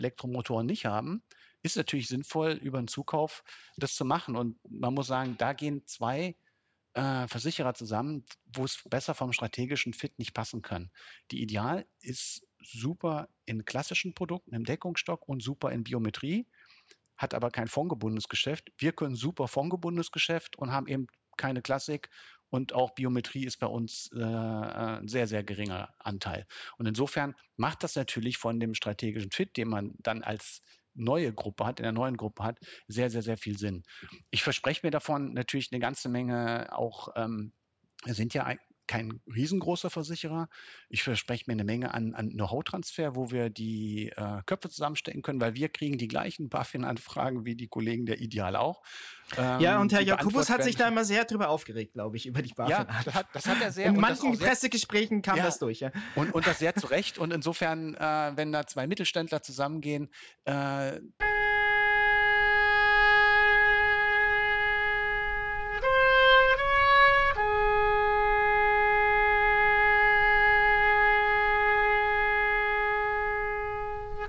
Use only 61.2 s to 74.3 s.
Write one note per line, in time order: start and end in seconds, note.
61.20 65.82 G#4
65.82 66.57 C5
66.57 67.34 C#5
67.35 74.28 G#4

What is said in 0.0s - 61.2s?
Elektromotoren nicht haben, ist natürlich sinnvoll, über einen Zukauf das zu machen. Und man muss sagen, da gehen zwei äh, Versicherer zusammen, wo es besser vom strategischen Fit nicht passen kann. Die Ideal ist super in klassischen Produkten, im Deckungsstock und super in Biometrie, hat aber kein fondgebundenes Geschäft. Wir können super fondgebundenes Geschäft und haben eben keine Klassik und auch Biometrie ist bei uns äh, ein sehr, sehr geringer Anteil. Und insofern macht das natürlich von dem strategischen Fit, den man dann als neue Gruppe hat, in der neuen Gruppe hat, sehr, sehr, sehr viel Sinn. Ich verspreche mir davon natürlich eine ganze Menge auch, ähm, sind ja kein riesengroßer Versicherer. Ich verspreche mir eine Menge an, an Know-how-Transfer, wo wir die äh, Köpfe zusammenstecken können, weil wir kriegen die gleichen BaFin-Anfragen wie die Kollegen der Ideal auch. Ähm, ja, und Herr Jakobus hat sich da immer sehr drüber aufgeregt, glaube ich, über die BaFin. Ja, das hat, das hat er sehr. In manchen Pressegesprächen kam ja, das durch. Ja. Und, und das sehr zu Recht. Und insofern, äh, wenn da zwei Mittelständler zusammengehen, äh,